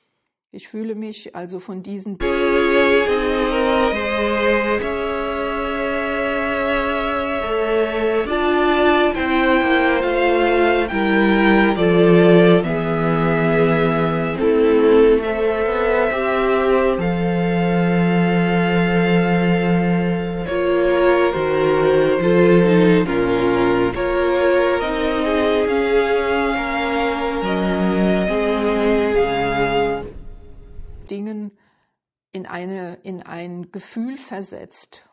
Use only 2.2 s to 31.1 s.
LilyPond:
<<
  \new Staff \with { instrumentName = "violin" } { \time 4/4 \tempo 4 = 69 cis''4 dis''2 e''4~ | e''2. a''4 | g''4 f''4 g''4 d''4 | e''2 a'4 e''4~ |
e''4 f''2.~ | f''4 cis''4 c''2 | ais'4 cis''4 dis''4 f''4~ | f''4 dis''2 f''4 | }
  \new Staff \with { instrumentName = "violin" } { \time 4/4 gis'4. ais'8 c''4 cis''4~ | cis''2. d''4 | c''2 ais'4 a'4 | gis'2 e'4 c''4~ |
c''1~ | c''4. ais'4. a'4 | f'4 ais'4. gis'4. | ais'2 gis'2 | }
  \new Staff \with { instrumentName = "viola" } { \time 4/4 f'4 dis'4 gis'2~ | gis'2 a'4 f'4 | e'4 f'4 e'4 f'4 | b2 c'4 a'4 |
g'4 a'2.~ | a'4 f'4 fis'4 f'8 dis'8 | cis'4 f'4 dis'4 cis'4~ | cis'2 c'4 gis4 | }
  \new Staff \with { instrumentName = "cello" } { \time 4/4 cis'4 c'4 gis4 cis'4~ | cis'2 a4 d'4 | c'8 ais8 a4 g4 f4 | e2 a4. b8 |
c'4 f2.~ | f4 ais4 dis4 f4 | ais,4 ais4 c'4 cis'4 | ais4 fis4 gis4 cis4 | }
>>